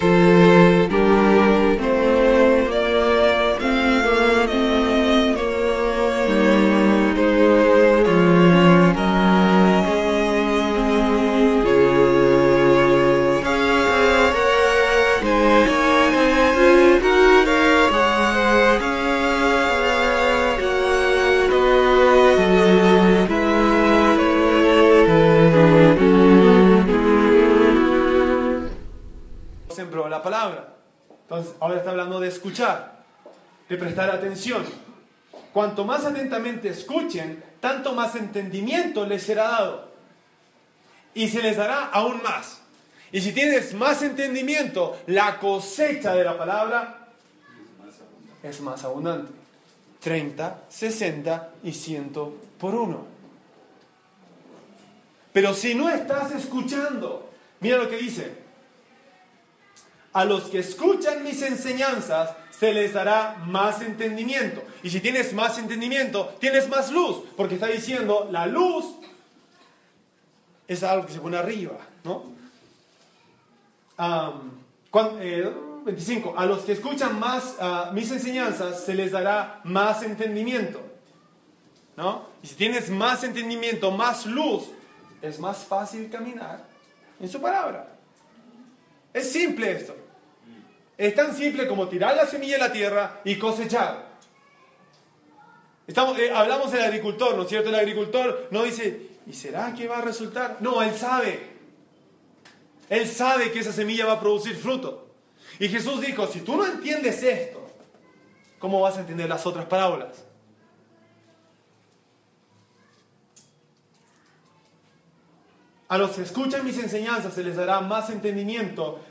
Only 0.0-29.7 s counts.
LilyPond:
<<
  \new Staff \with { instrumentName = "violin" } { \time 4/4 \tempo 4 = 67 c''4 ais'4 c''4 d''4 | f''4 dis''4 cis''2 | c''4 cis''4 dis''2~ | dis''4 cis''2 f''4 |
fis''4 gis''2 fis''8 f''8 | fis''4 f''2 fis''4 | dis''2 e''4 cis''4 | b'4 a'4 gis'4 fis'4 | }
  \new Staff \with { instrumentName = "violin" } { \time 4/4 a'4 g'4 f'2~ | f'2. dis'4~ | dis'4 f'4 ais'4 gis'4~ | gis'2. cis''4~ |
cis''4 c''8 cis''8 c''4 ais'8 cis''8~ | cis''8 c''8 cis''2. | b'4 a'4 b'4. a'8~ | a'8 gis'8 fis'4 e'2 | }
  \new Staff \with { instrumentName = "viola" } { \time 4/4 f'4 d'4 c'4 ais4 | c'8 ais8 c'4 ais2 | gis4. cis'2~ cis'8 | c'4 f'2 gis'4 |
ais'4 dis'4. f'8 fis'8 ais'8 | gis'2. fis'4~ | fis'2 e'2~ | e'8 d'8 cis'8 b16 a16 b2 | }
  \new Staff \with { instrumentName = "cello" } { \time 4/4 f4 g4 a4 ais4 | a2 ais4 g4 | gis4 f4 fis4 gis4~ | gis4 cis2 cis'8 c'8 |
ais4 gis8 ais8 c'8 cis'8 dis'4 | gis4 cis'4 b4 ais4 | b4 fis4 gis4 a4 | e4 fis4 gis8 a8 b4 | }
>>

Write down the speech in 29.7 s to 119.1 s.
sembró la palabra. Entonces, ahora está hablando de escuchar, de prestar atención. Cuanto más atentamente escuchen, tanto más entendimiento les será dado. Y se les dará aún más. Y si tienes más entendimiento, la cosecha de la palabra es más abundante. 30, 60 y 100 por uno. Pero si no estás escuchando, mira lo que dice. A los que escuchan mis enseñanzas se les dará más entendimiento. Y si tienes más entendimiento, tienes más luz. Porque está diciendo, la luz es algo que se pone arriba, ¿no? 25. Eh, a los que escuchan más ah, mis enseñanzas se les dará más entendimiento. ¿No? Y si tienes más entendimiento, más luz, es más fácil caminar en su palabra. Es simple esto. Es tan simple como tirar la semilla en la tierra y cosechar. Eh, hablamos del agricultor, ¿no es cierto? El agricultor no dice, ¿y será que va a resultar? No, él sabe. Él sabe que esa semilla va a producir fruto. Y Jesús dijo, si tú no entiendes esto, ¿cómo vas a entender las otras parábolas? A los que escuchan mis enseñanzas se les dará más entendimiento,